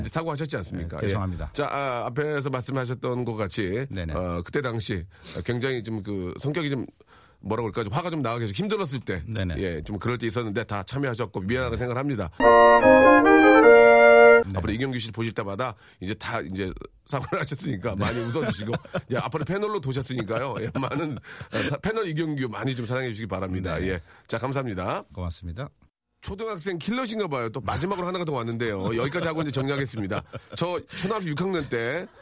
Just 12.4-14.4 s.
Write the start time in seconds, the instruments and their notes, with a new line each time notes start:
12.40 tuba A#3, trombone F4, horn D5, trumpet A#5
12.80 tuba C4, trombone D#4, horn C5, trumpet G#5
13.02 tuba D4, trombone F4
13.20 tuba D#4, trombone G4, horn A#4, trumpet G5
13.42 trombone G#4, horn C5
13.53 trombone A4
13.61 tuba A#3, trombone A#4, horn D5, trumpet F5